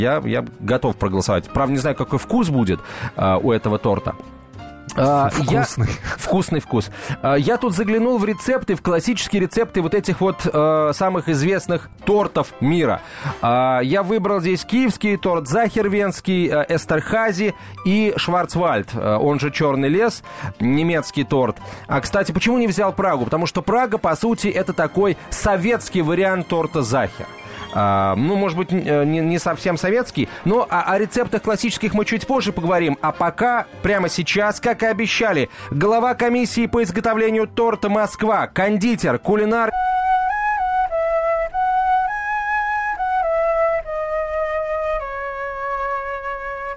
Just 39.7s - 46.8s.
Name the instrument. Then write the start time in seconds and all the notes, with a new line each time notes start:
flute
39.70 F#5
40.29 G#5
40.57 F#5
40.89 E5
41.51 F#5
42.07 G#5
42.96 F#5
43.22 E5
43.84 D#5
44.99 C#5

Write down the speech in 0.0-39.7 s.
Я, я готов проголосовать. Правда, не знаю, какой вкус будет а, у этого торта. А, вкусный. Я... Вкусный вкус. А, я тут заглянул в рецепты, в классические рецепты вот этих вот э, самых известных тортов мира. А, я выбрал здесь киевский торт, захервенский, э, эстерхази и шварцвальд, э, он же черный лес, немецкий торт. А, кстати, почему не взял Прагу? Потому что Прага, по сути, это такой советский вариант торта захер. А, ну, может быть, э, не, не совсем советский, но о, о рецептах классических мы чуть позже поговорим. А пока, прямо сейчас, как и обещали, глава комиссии по изготовлению торта «Москва», кондитер, кулинар